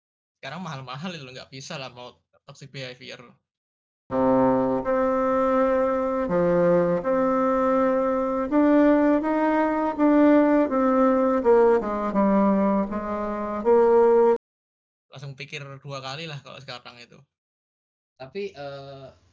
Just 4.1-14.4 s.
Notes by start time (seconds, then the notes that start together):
4.10 C3
4.84 C4
6.28 F3
7.02 C4
8.50 D4
9.21 D#4
9.97 D4
10.69 C4
11.43 A#3
11.80 G#3
12.13 G3
12.90 G#3
13.63 A#3